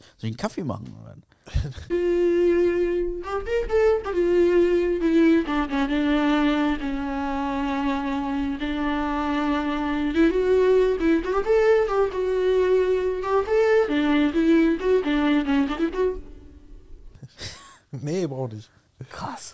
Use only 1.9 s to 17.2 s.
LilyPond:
\new Staff \with { instrumentName = "viola" } { \time 4/4 \tempo 4 = 135 f'2. g'8 ais'8 | a'8. g'16 f'2 e'4 | d'8 cis'8 d'2 cis'4~ | cis'2. d'4~ |
d'2~ d'8 e'8 fis'4~ | fis'8 e'8 fis'16 g'16 a'4 g'8 fis'4~ | fis'4. g'8 a'4 d'4 | e'4 fis'8 d'4 cis'8 d'16 e'16 fis'8 | }